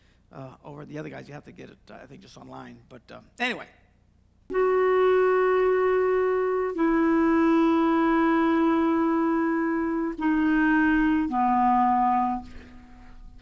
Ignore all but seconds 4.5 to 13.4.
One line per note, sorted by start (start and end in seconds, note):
4.50 6.75 F#4
6.75 10.14 E4
10.18 11.28 D#4
11.28 12.41 B3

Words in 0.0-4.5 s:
Uh, over the other guys, you have to get it, uh, I think, just online. But um, anyway,